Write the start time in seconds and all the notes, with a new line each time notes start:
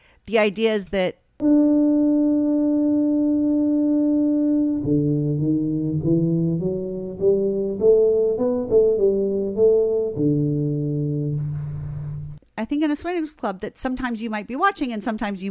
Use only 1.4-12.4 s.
1.40 D4
4.83 D3
5.38 D#3
6.03 E3
6.59 F#3
7.19 G3
7.79 A3
8.37 B3
8.70 A3
8.97 G3
9.55 A3
10.16 D3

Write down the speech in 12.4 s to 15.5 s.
I think in a swingers club that sometimes you might be watching and sometimes you